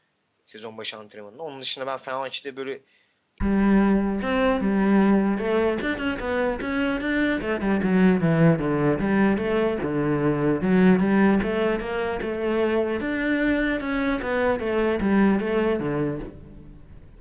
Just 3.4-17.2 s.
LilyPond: \new Staff \with { instrumentName = "cello" } { \time 4/4 \tempo 4 = 150 g2 c'4 g4~ | g4 a4 d'8 cis'8 b4 | cis'4 d'4 a8 g8 fis4 | e4 d4 g4 a4 |
d2 fis4 g4 | a4 ais4 a2 | d'2 cis'4 b4 | a4 g4 a4 d4 | }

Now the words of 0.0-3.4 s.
sezon başı antrenmanına. Onun dışında ben Fenerbahçe'de böyle